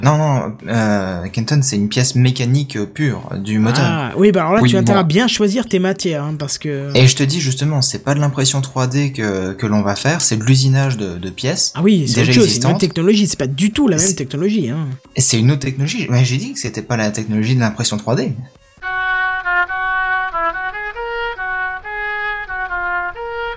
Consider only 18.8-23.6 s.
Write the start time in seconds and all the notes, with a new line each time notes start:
18.82 F#4
19.44 F4
19.68 F#4
20.32 E4
20.52 F#4
20.72 G#4
20.95 A#4
21.36 F#4
21.83 G#4
22.47 F#4
22.68 F4
23.14 A#4